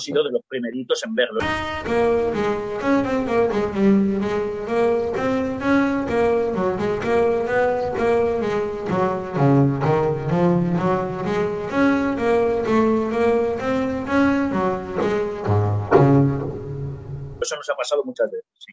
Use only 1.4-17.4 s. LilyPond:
\new Staff \with { instrumentName = "double bass" } { \time 4/4 \tempo 4 = 128 dis'4 ais4 gis4 cis'8 c'8 | ais8 gis8 g4 gis4 ais4 | c'4 cis'4 ais4 fis8 gis8 | ais4 b4 ais4 gis4 |
fis4 cis4 dis4 f4 | fis4 gis4 cis'4 ais4 | a4 ais4 c'4 cis'4 | fis4 gis4 gis,4 cis4 | }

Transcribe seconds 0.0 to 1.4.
sido de los primeritos en verlo.